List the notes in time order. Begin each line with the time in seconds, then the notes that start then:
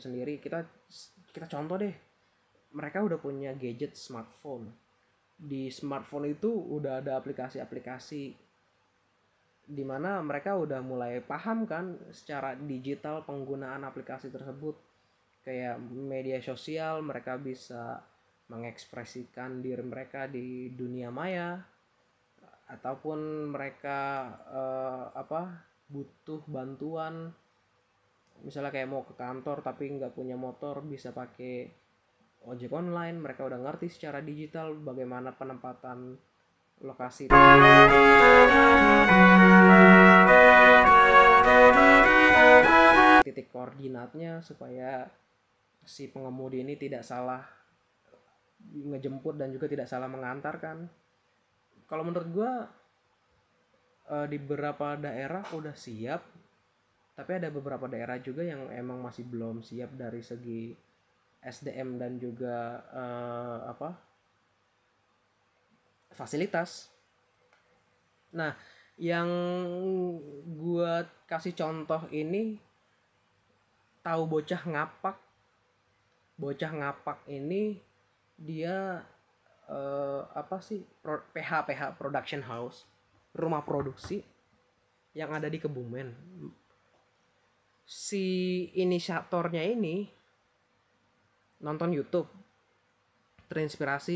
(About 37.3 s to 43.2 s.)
37.30 C#3 F4 G#4 C#5
37.58 F#4 D#5
37.87 C#4 G#4 C#5 F5
38.19 B3
38.48 A#3 C#4 F#5
38.78 G#3
39.07 F#3 F#4 B4
39.38 A#4
39.68 E5
40.25 B3 B4 D#5
40.84 A#3 C#5
41.44 B3 B4 D#5
41.74 C#4 E5
42.04 D#4 F#5
42.34 B3 D#4
42.63 E4 G#5
42.94 D#4 F#4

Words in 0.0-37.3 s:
sendiri. Kita kita contoh deh mereka udah punya gadget smartphone. Di smartphone itu udah ada aplikasi-aplikasi di mana mereka udah mulai paham kan secara digital penggunaan aplikasi tersebut. Kayak media sosial mereka bisa mengekspresikan diri mereka di dunia maya ataupun mereka uh, apa butuh bantuan. Misalnya kayak mau ke kantor tapi nggak punya motor bisa pakai ojek online. Mereka udah ngerti secara digital bagaimana penempatan lokasi